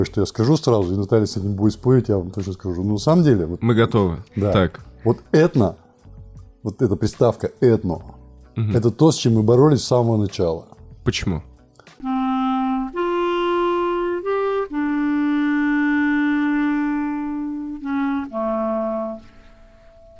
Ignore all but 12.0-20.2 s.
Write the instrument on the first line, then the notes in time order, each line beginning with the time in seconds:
clarinet
12.00 C4
12.93 F4
14.22 G4
14.70 D4
17.81 C#4
18.29 A3